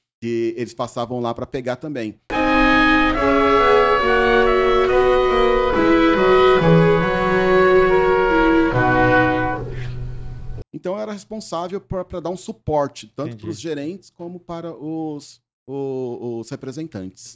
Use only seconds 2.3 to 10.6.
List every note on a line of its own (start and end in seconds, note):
2.30 3.16 C4
2.30 3.16 D#4
2.30 3.15 D#5
2.30 3.13 G#5
3.13 3.58 C#4
3.13 3.99 G#4
3.13 4.86 C#5
3.13 3.99 E5
3.58 4.01 B3
3.99 4.87 A#3
3.99 5.71 F#4
4.06 4.45 F#5
4.45 4.87 E5
4.87 5.29 B3
4.87 7.89 B4
4.87 5.73 D#5
5.29 5.72 A#3
5.74 6.14 G#3
5.74 6.17 E4
5.74 6.16 E5
6.14 6.57 F#3
6.14 6.59 F#4
6.14 6.59 D#5
6.60 7.01 E3
6.60 7.03 G#4
6.60 8.72 C#5
7.01 8.72 F#3
7.01 8.29 F#4
7.89 8.74 A#4
8.29 8.72 E4
8.72 9.57 B2
8.72 9.58 D#4
8.72 9.62 F#4
8.72 9.58 B4